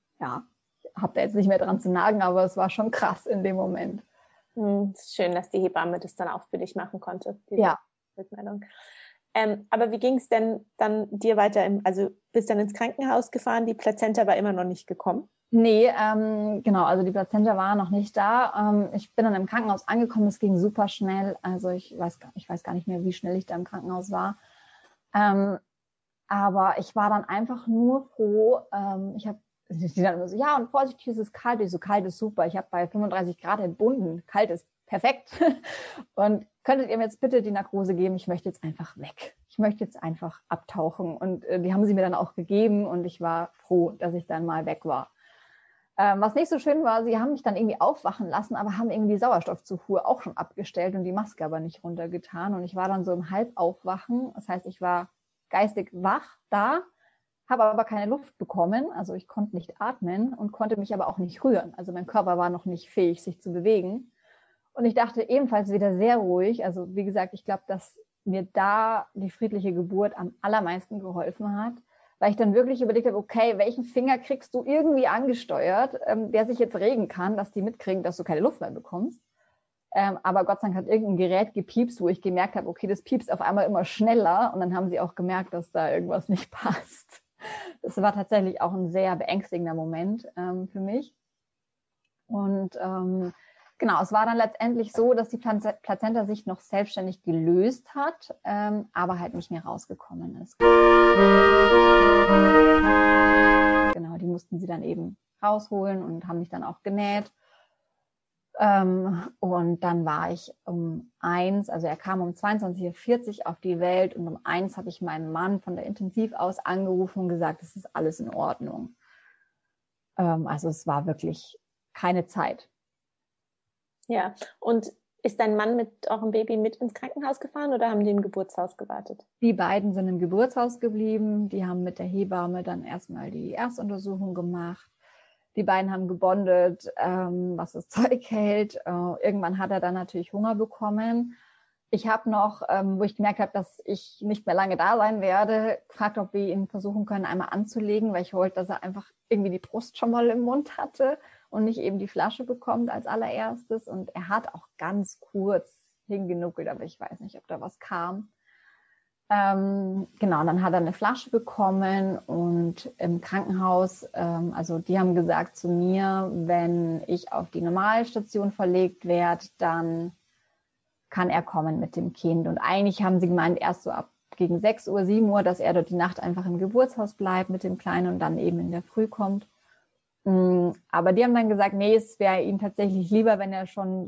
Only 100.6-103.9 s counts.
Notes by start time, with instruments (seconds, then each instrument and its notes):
100.60 bassoon A#3, clarinet F4, oboe A#4, flute D5
101.14 bassoon G3, clarinet G4, flute D#5
101.45 bassoon G#3
101.68 bassoon A#3, clarinet F4, flute D5
101.99 bassoon G#3
102.25 bassoon G3, clarinet D#4, flute D#5
102.52 bassoon D#3
102.81 bassoon G#3, oboe G#4, flute C5